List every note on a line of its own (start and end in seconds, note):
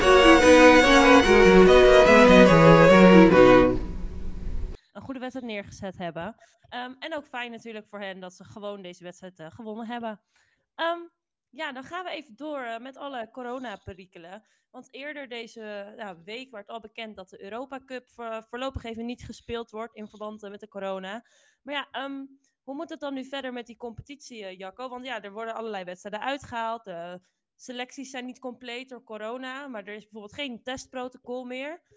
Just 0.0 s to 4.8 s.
0.00 0.42 A#3
0.00 0.22 F#4
0.00 0.40 C#5
0.00 1.66 F#5
0.23 0.40 E4
0.40 0.83 B3
0.40 0.82 D#4
0.40 0.81 B4
0.82 1.25 A#3
0.82 1.22 C#4
0.82 1.02 C#5
1.02 1.22 B4
1.22 1.45 G#3
1.22 2.05 F#4
1.22 1.66 A#4
1.45 1.65 F#3
1.65 1.85 B3
1.65 2.90 B4
1.65 2.06 D#5
1.85 2.05 A#3
2.06 2.27 G#3
2.06 2.47 B3
2.06 2.26 E5
2.28 2.48 F#3
2.28 2.46 D#5
2.46 2.88 E3
2.46 2.89 G#4
2.46 3.28 C#5
2.88 3.30 F#3
2.88 3.11 F#4
2.88 3.31 A#4
3.13 3.34 E4
3.30 3.75 B2
3.30 3.75 D#4
3.30 3.72 F#4
3.30 3.71 B4